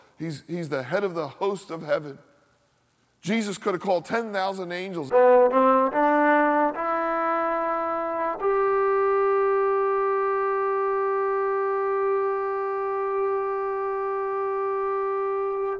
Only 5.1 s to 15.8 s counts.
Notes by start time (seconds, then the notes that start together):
5.11 B3
5.50 C4
5.91 D4
6.74 E4
8.40 G4